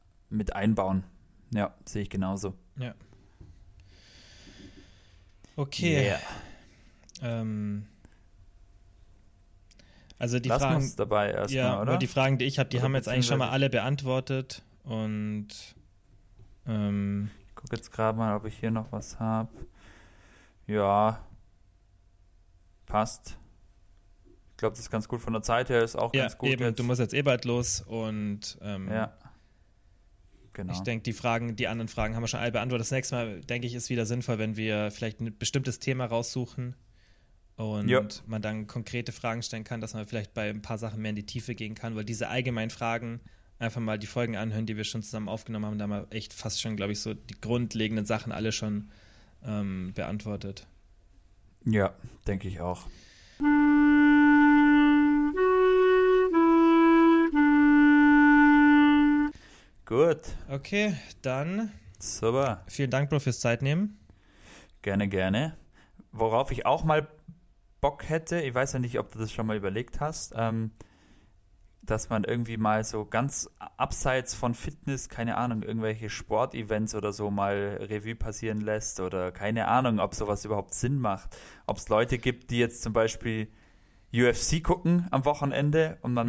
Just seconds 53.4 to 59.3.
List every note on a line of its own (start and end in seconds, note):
53.40 55.33 D4
55.33 56.30 F#4
56.30 57.29 E4
57.32 59.28 D4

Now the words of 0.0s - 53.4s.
mit einbauen. Ja, sehe ich genauso. Ja. Okay. Yeah. Ähm, also die Lass Fragen, uns dabei erstmal, ja, oder? die Fragen, die ich habe, die oder haben jetzt eigentlich schon mal alle beantwortet und ähm, ich gucke jetzt gerade mal, ob ich hier noch was habe. Ja, passt. Ich glaube, das ist ganz gut von der Zeit her, ist auch ja, ganz gut. Eben, jetzt. du musst jetzt eh bald los und ähm, ja. Genau. Ich denke, die Fragen, die anderen Fragen haben wir schon alle beantwortet. Das nächste Mal, denke ich, ist wieder sinnvoll, wenn wir vielleicht ein bestimmtes Thema raussuchen und ja. man dann konkrete Fragen stellen kann, dass man vielleicht bei ein paar Sachen mehr in die Tiefe gehen kann, weil diese allgemeinen Fragen einfach mal die Folgen anhören, die wir schon zusammen aufgenommen haben, da haben wir echt fast schon, glaube ich, so die grundlegenden Sachen alle schon ähm, beantwortet. Ja, denke ich auch.